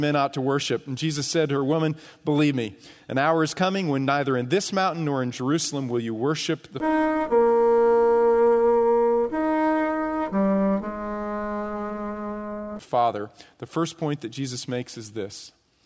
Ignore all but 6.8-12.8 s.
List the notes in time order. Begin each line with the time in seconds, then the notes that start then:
6.80 D#4
7.29 A#3
9.30 D#4
10.31 G3
10.80 G#3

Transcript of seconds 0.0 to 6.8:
men ought to worship. And Jesus said to her, Woman, believe me, an hour is coming when neither in this mountain nor in Jerusalem will you worship the